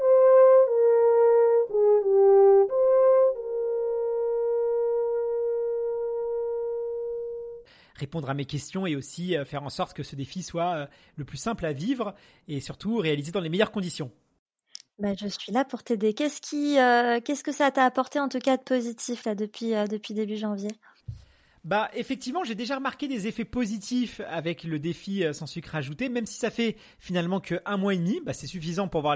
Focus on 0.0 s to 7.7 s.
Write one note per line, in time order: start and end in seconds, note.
0.00 0.67 C5
0.67 1.67 A#4
1.69 2.02 G#4
2.02 2.68 G4
2.69 3.35 C5
3.35 7.65 A#4